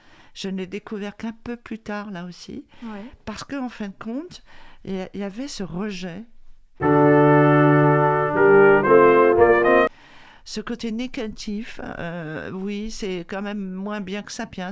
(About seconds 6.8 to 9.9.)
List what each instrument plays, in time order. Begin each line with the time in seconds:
6.80 tuba D3, trombone D4, horn F#4, trumpet A4
8.32 tuba G3, horn G4, trumpet A#4
8.83 tuba A3, trombone C4, horn F4, trumpet C5
9.35 trombone A#3, tuba A#3, trumpet D5
9.63 trombone C4, trumpet D#5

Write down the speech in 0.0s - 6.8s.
Je n'ai découvert qu'un peu plus tard, là aussi, parce qu'en en fin de compte, il y avait ce rejet